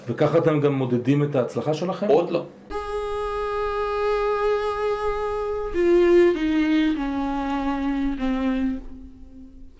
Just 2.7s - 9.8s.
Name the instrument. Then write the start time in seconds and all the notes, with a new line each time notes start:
viola
2.70 G#4
5.74 F4
6.34 D#4
6.95 C#4
8.18 C4